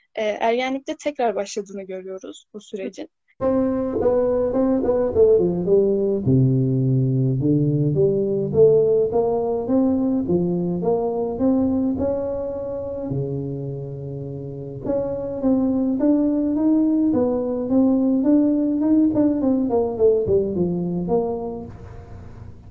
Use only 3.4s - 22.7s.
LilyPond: \new Staff \with { instrumentName = "tuba" } { \time 4/4 \tempo 4 = 105 c'4 b4 c'8 b8 a8 f8 | g4 c2 d4 | g4 a4 ais4 c'4 | f4 ais4 c'4 cis'4~ |
cis'4 cis2. | cis'4 c'4 d'4 dis'4 | b4 c'4 d'4 dis'8 d'8 | c'8 ais8 a8 g8 f4 ais4 | }